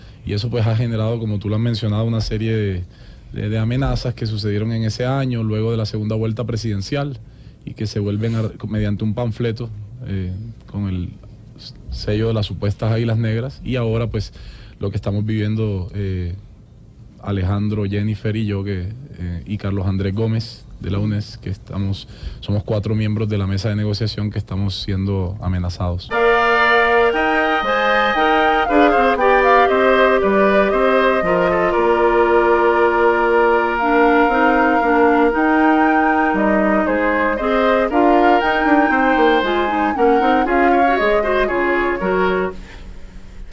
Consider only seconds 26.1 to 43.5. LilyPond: <<
  \new Staff \with { instrumentName = "flute" } { \time 4/4 \tempo 4 = 117 f''2 g''4 gis''4 | g''4 f''4 g''8 f''8 dis''4 | d''4 dis''2 d''4~ | d''2. f''4~ |
f''2 g''2 | dis''4 c''4 dis''4 f''4 | g''2 gis''4 fis''4 | f''4 dis''4 cis''2 | }
  \new Staff \with { instrumentName = "oboe" } { \time 4/4 d''2 dis''2~ | dis''4 b'8 c''8 d''4 c''4 | b'4 c''4 ais'8 a'8 ais'4~ | ais'1~ |
ais'1~ | ais'4 gis'4 c''4 ais'4~ | ais'4 c''2 ais'4 | gis'8 cis''4 c''8 gis'4 ais'4 | }
  \new Staff \with { instrumentName = "clarinet" } { \time 4/4 ais'2. c''4 | ais'4 gis'4 g'2~ | g'2 f'2~ | f'2. d'4 |
dis'4 d'4 dis'2~ | dis'2 gis'4 f'4 | dis'2 f'8 dis'8 cis'8 dis'8 | f'8. fis'16 gis'8 fis'8 f'4 fis'4 | }
  \new Staff \with { instrumentName = "bassoon" } { \time 4/4 ais2 dis'4 gis4 | dis'4 d'8 c'8 b4 c'4 | g4 c'4 f4 ais4~ | ais1 |
c'4 ais4 dis'2 | g4 gis4 c'4 d'4 | dis'8 d'8 c'8 ais8 gis4 ais8 c'8 | cis'4 gis4 cis4 fis4 | }
>>